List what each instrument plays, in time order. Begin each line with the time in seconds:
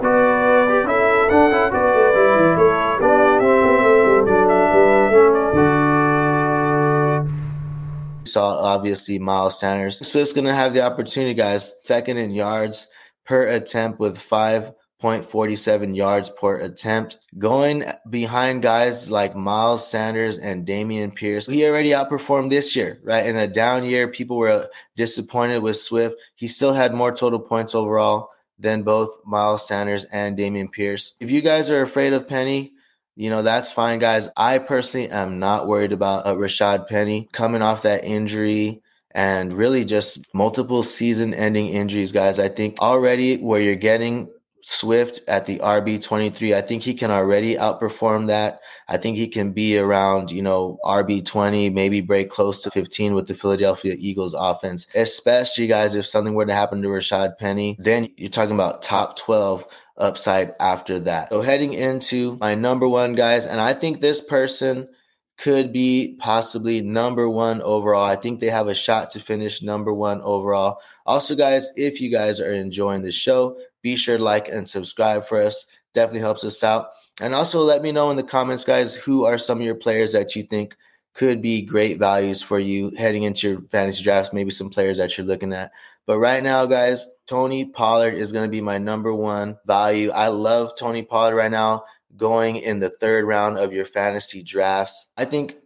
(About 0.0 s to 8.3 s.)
0.00 tuba B3, trombone F#4, horn B4, trumpet D5
0.68 trombone G4
0.84 tuba C#4, trombone E4, horn A4, trumpet E5
1.29 trombone D4, tuba D4, trumpet F#5
1.51 tuba C#4, trombone E4
1.71 tuba B3, trombone F#4, horn B4, trumpet D5
1.94 tuba A3
2.14 tuba G3, trombone E4
2.35 tuba E3
2.56 tuba A3, horn A4, trumpet C#5
2.97 tuba B3, trombone D4, horn G4, trumpet D5
3.39 tuba C4, trombone C4, trumpet E5
3.64 tuba B3
3.82 tuba A3, horn A4
4.05 tuba G3
4.26 tuba F#3, trombone D4, trumpet D5
4.48 trumpet E5
4.70 tuba G3, horn B4
5.09 tuba A3, trombone C#4, horn A4
5.34 trumpet D5
5.52 tuba D3, trombone F#4